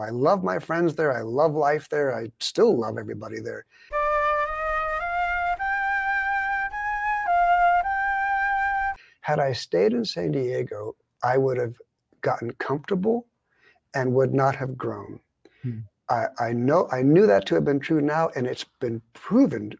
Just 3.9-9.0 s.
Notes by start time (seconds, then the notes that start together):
3.91 D5
4.46 D#5
4.99 F5
5.58 G5
6.70 G#5
7.26 F5
7.83 G5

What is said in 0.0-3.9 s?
I love my friends there. I love life there. I still love everybody there.